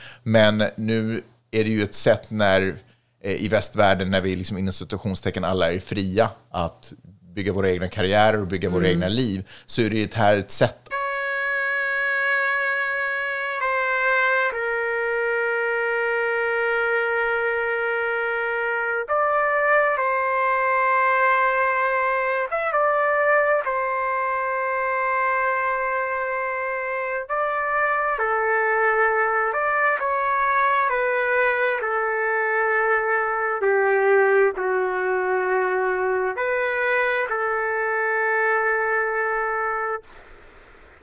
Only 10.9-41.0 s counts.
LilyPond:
\new Staff \with { instrumentName = "trumpet" } { \time 4/4 \tempo 4 = 66 cis''2. c''4 | ais'1~ | ais'4 d''4 c''2~ | c''8. e''16 d''4 c''2~ |
c''2 d''4 a'4~ | a'8 d''8 cis''4 b'4 a'4~ | a'4 g'4 fis'2 | b'4 a'2. | }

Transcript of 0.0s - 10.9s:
Men nu är det ju ett sätt när eh, i västvärlden, när vi liksom inom situationstecken alla är fria att bygga våra egna karriärer och bygga våra egna liv, så är det här ett sätt